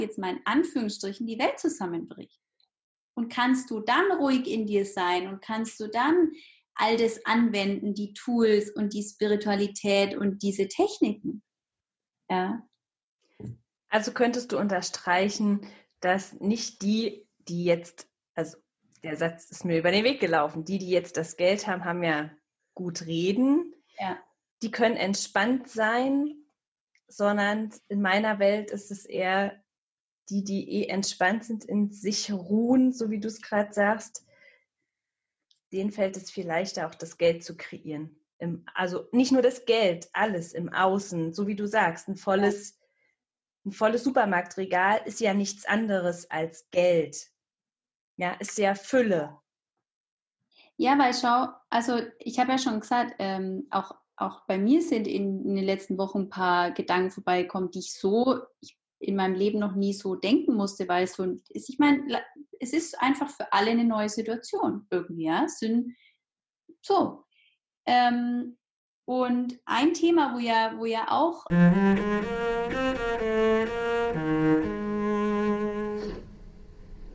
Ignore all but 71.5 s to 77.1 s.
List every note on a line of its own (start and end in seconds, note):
71.50 71.72 F3
71.72 71.96 G3
71.99 72.22 G#3
72.22 72.71 A#3
72.73 72.95 C4
72.95 73.19 A#3
73.19 73.67 A3
73.67 74.14 A#3
74.14 74.62 D#3
74.63 76.08 G#3